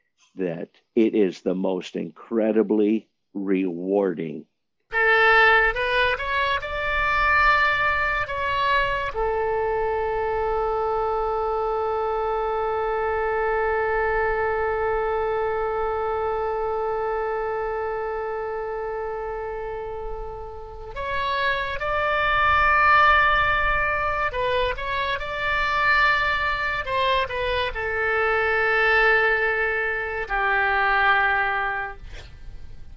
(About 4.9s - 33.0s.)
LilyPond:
\new Staff \with { instrumentName = "oboe" } { \time 4/4 \tempo 4 = 71 a'4 b'8 cis''8 d''2 | cis''4 a'2.~ | a'1~ | a'1~ |
a'2. cis''4 | d''2. b'8 cis''8 | d''2 c''8 b'8 a'4~ | a'2 g'2 | }